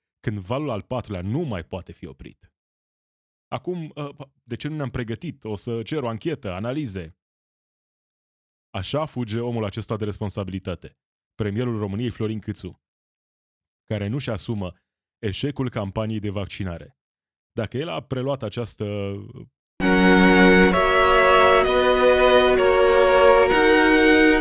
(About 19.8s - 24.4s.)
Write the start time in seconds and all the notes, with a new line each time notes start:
19.80 F#3 C#4 A#4 F#5
20.72 A#3 F#4 C#5 E5
21.63 B3 B4 D#5
22.57 A#3 A#4 C#5
23.48 D#4 F#5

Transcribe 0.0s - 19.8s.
când valul al patrulea nu mai poate fi oprit. Acum, uh, de ce nu ne-am pregătit? O să cer o anchetă, analize. Așa fuge omul acesta de responsabilitate. Premierul României Florin Câțu care nu-și asumă eșecul campaniei de vaccinare. Dacă el a preluat această uh,